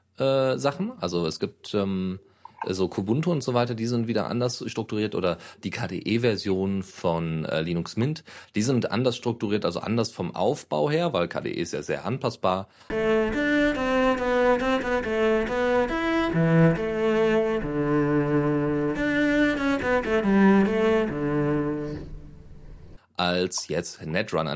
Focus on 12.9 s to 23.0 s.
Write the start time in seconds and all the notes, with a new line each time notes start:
12.90 A3
13.34 D4
13.75 C4
14.18 B3
14.60 C4
14.81 B3
15.04 A3
15.47 B3
15.88 E4
16.33 E3
16.76 A3
17.62 D3
18.95 D4
19.58 C#4
19.82 B3
20.05 A3
20.23 G3
20.65 A3
21.09 D3